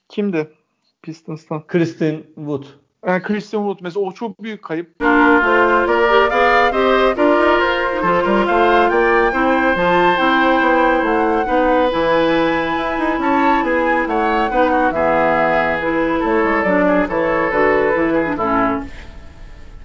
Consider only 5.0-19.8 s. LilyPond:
<<
  \new Staff \with { instrumentName = "flute" } { \time 4/4 \tempo 4 = 139 ais'4 c''4 d''4 f''4 | dis''4 d''4 c''2 | f''4 g''2 a''4 | g''2 fis''2 |
gis''2. a''4 | gis''4 fis''2 e''4~ | e''4 b'4 cis''4 d''4 | cis''4 b'2 a'4 | }
  \new Staff \with { instrumentName = "oboe" } { \time 4/4 f'2 ais'4 d''4 | c''4 ais'2 a'8 ais'8 | c''4 d''4 c''2~ | c''2. b'4~ |
b'2. cis''4 | gis'4 cis''4 b'8 fis'8 gis'4~ | gis'2 a'4. gis'8 | a'2~ a'8 gis'8 e'4 | }
  \new Staff \with { instrumentName = "clarinet" } { \time 4/4 d'4 f'4. g'8 gis'4 | g'4 f'4.~ f'16 dis'16 f'4~ | f'2 e'4 f'4 | e'2. dis'4 |
e'1~ | e'2 dis'4 b4~ | b4 e'2 d'4 | e'4 fis'4 e'8. d'16 cis'4 | }
  \new Staff \with { instrumentName = "bassoon" } { \time 4/4 ais4 a4 ais4 b4 | c'4 d'8 dis'8 f'4 f8 g8 | a4 ais4 c'4 f4 | c'4 b4 a4 b4 |
e2 e'8 dis'8 cis'4 | b4 a4 b4 e4~ | e2 a8 gis8 fis4 | e4 d4 e4 a,4 | }
>>